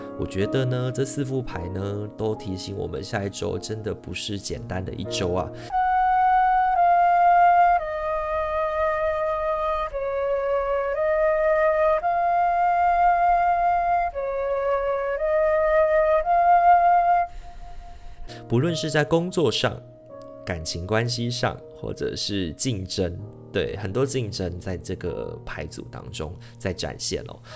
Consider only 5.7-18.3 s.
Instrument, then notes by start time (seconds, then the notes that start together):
flute
5.70 F#5
6.75 F5
7.78 D#5
9.91 C#5
10.94 D#5
12.01 F5
14.12 C#5
15.17 D#5
16.23 F5